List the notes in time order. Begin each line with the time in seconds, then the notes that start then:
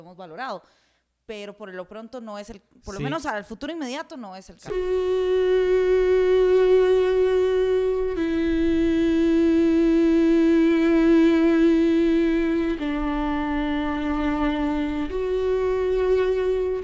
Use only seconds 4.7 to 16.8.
4.70 F#4
8.16 E4
12.78 D4
15.10 F#4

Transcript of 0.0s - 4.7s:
hemos valorado. Pero por lo pronto no es el, por lo Sí. menos al futuro inmediato no es el caso.